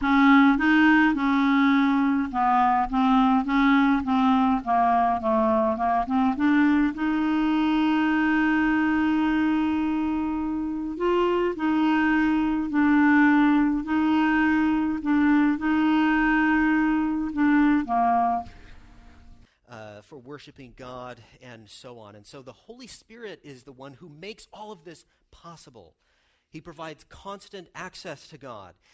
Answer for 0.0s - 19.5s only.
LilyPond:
\new Staff \with { instrumentName = "clarinet" } { \time 4/4 \tempo 4 = 104 cis'4 dis'4 cis'2 | b4 c'4 cis'4 c'4 | ais4 a4 ais8 c'8 d'4 | dis'1~ |
dis'2. f'4 | dis'2 d'2 | dis'2 d'4 dis'4~ | dis'2 d'4 ais4 | }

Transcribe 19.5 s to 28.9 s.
uh, for worshiping God and so on. And so the Holy Spirit is the one who makes all of this possible. He provides constant access to God.